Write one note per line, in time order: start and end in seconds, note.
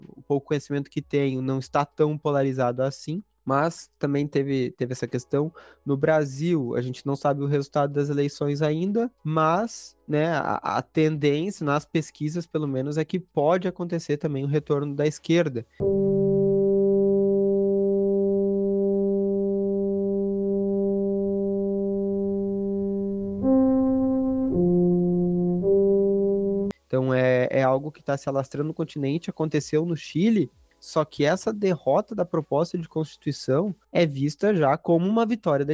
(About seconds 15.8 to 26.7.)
15.80 23.42 G3
23.42 24.51 C4
24.53 25.61 F3
25.61 26.70 G3